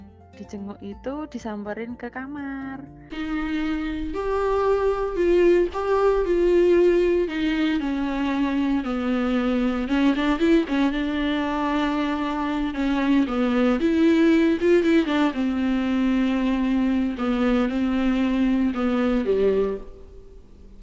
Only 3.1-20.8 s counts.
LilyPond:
\new Staff \with { instrumentName = "viola" } { \time 4/4 \tempo 4 = 115 dis'2 g'2 | f'4 g'4 f'2 | dis'4 cis'2 b4~ | b4 cis'8 d'8 e'8 cis'8 d'4~ |
d'2~ d'8 cis'4 b8~ | b8 e'4. f'8 e'8 d'8 c'8~ | c'2. b4 | c'2 b4 g4 | }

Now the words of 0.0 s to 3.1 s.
dijenguk itu disamperin ke kamar